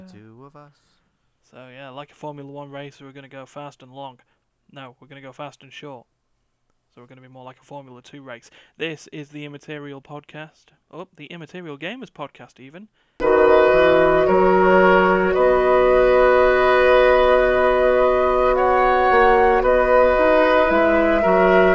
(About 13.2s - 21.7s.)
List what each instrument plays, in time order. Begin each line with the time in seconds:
13.20 bassoon D#3, clarinet F#4, oboe B4, flute D#5
13.72 bassoon E3
14.26 bassoon F#3, oboe A#4, flute C#5
15.33 bassoon B3, oboe B4, flute D#5
18.54 oboe C#5, flute F#5
19.10 bassoon A#3
19.61 bassoon B3, oboe B4, flute D#5
20.18 bassoon D#4
20.66 bassoon G#3, clarinet E4, flute E5
21.22 bassoon F#3, clarinet F#4, oboe A#4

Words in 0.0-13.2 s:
the two of us. So yeah, like a Formula One racer, we're gonna go fast and long. No, we're gonna go fast and short. So we're gonna be more like a Formula Two race. This is the Immaterial Podcast. Oh, the Immaterial Gamers Podcast, even.